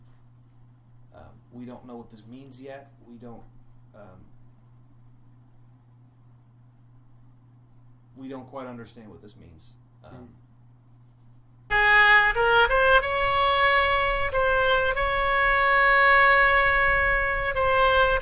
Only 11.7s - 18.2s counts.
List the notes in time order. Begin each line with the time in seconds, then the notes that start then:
11.70 G#4
12.35 A#4
12.69 C5
13.01 C#5
14.32 C5
14.95 C#5
17.54 C5